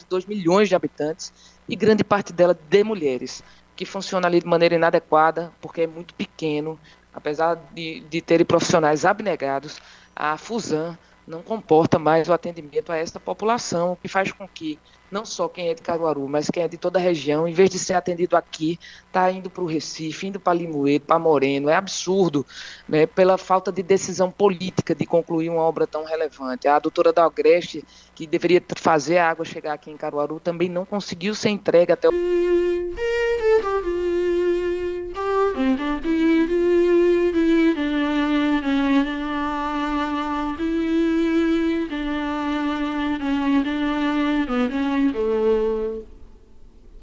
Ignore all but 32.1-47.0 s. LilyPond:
\new Staff \with { instrumentName = "viola" } { \time 4/4 \tempo 4 = 138 f'2 ais'4 a'8 g'8 | f'2. g'4 | c'8 d'8 e'4 f'2 | e'4 d'2 cis'4 |
d'2.~ d'8 e'8~ | e'2~ e'8 d'4.~ | d'4. cis'4 d'4.~ | d'8 b8 cis'4 a2 | }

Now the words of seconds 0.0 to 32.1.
de 2 milhões de habitantes e grande parte dela de mulheres, que funciona ali de maneira inadequada, porque é muito pequeno, apesar de, de terem profissionais abnegados, a Fusan não comporta mais o atendimento a essa população, que faz com que não só quem é de Caruaru, mas quem é de toda a região, em vez de ser atendido aqui, está indo para o Recife, indo para Limoeiro, para Moreno. É absurdo, né, pela falta de decisão política de concluir uma obra tão relevante. A doutora da Agreste, que deveria fazer a água chegar aqui em Caruaru, também não conseguiu ser entregue até